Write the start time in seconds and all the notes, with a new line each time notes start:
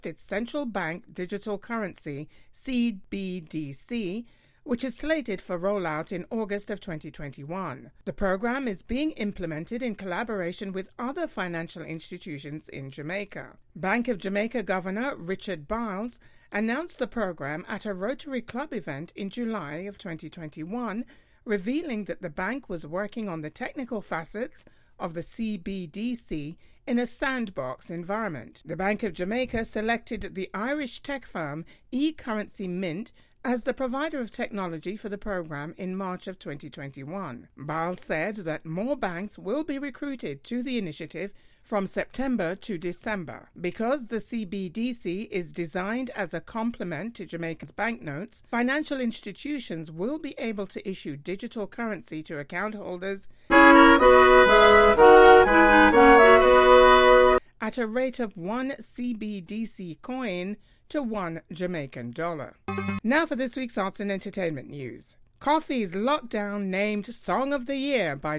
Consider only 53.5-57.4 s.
53.50 C#4 E4 G#4 C#5
53.74 A#4
53.98 B3 F#4 B4 D#5
54.45 G#3 G#4 E5
54.95 D#3 F#4 A#4 F#5
55.43 G#3 E4 B4 G#5
55.68 D#4
55.91 A#3 C#4 C#5 F#5
56.18 F#4 E5
56.39 B3 B4 D#5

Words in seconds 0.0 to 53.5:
its central bank digital currency, CBDC, which is slated for rollout in August of 2021. The program is being implemented in collaboration with other financial institutions in Jamaica. Bank of Jamaica Governor Richard Byles announced the program at a Rotary Club event in July of 2021, revealing that the bank was working on the technical facets of the CBDC in a sandbox environment. The Bank of Jamaica selected the Irish tech firm eCurrency Mint as the provider of technology for the program in March of 2021. Byles said that more banks will be recruited to the initiative from September to December. Because the CBDC is designed as a complement to Jamaica's banknotes, financial institutions will be able to issue digital currency to account holders